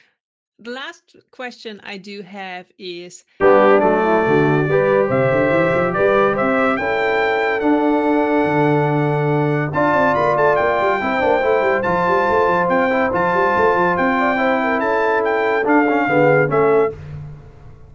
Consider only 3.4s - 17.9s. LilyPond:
<<
  \new Staff \with { instrumentName = "trumpet" } { \time 4/4 \tempo 4 = 142 g'4 d''2. | e''2 d''4 e''4 | g''2 fis''2~ | fis''2. a''4 |
b''8 a''8 g''2. | a''2 g''4 a''4~ | a''4 g''2 a''4 | g''4 f''2 e''4 | }
  \new Staff \with { instrumentName = "horn" } { \time 4/4 d'4. e'8 fis'4 b'4 | c''2 b'4 c''4 | a'1~ | a'2. d''4~ |
d''2 c''2~ | c''1~ | c''4. d''8 c''8 ais'8 a'4~ | a'2 gis'4 a'4 | }
  \new Staff \with { instrumentName = "trombone" } { \time 4/4 b4 a2 g'4~ | g'1 | e'2 d'2~ | d'2. f'4~ |
f'2 e'8 d'8 e'4 | f'2~ f'8 e'8 f'4~ | f'2 e'2~ | e'4 d'8 cis'8 b4 cis'4 | }
  \new Staff \with { instrumentName = "tuba" } { \time 4/4 g4 fis4 d4 g4 | c8 d8 e8 f8 g4 c'4 | cis'2 d'2 | d2. d'8 c'8 |
ais8 a8 ais8 g8 c'8 ais8 a8 g8 | f8 g8 a8 f8 c'4 f8 g8 | a8 f8 c'2 cis'4~ | cis'4 d'4 d4 a4 | }
>>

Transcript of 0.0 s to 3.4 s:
the last question I do have is